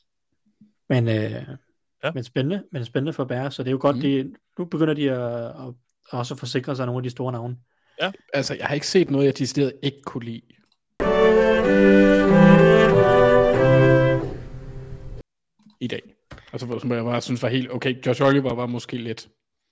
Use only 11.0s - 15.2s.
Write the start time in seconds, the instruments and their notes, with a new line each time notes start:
11.00 double bass F#3, cello A3, viola A4, clarinet D5
11.34 clarinet C5
11.61 double bass G3, cello D4, viola G4, clarinet B4
12.28 double bass E3, cello G3, clarinet C5
12.59 cello A3
12.89 double bass B2, cello B3, clarinet D5
13.55 double bass C3, cello E4, clarinet C5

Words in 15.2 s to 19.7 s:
i dag. Altså, som jeg bare synes var helt, okay, Josh Oliver var måske lidt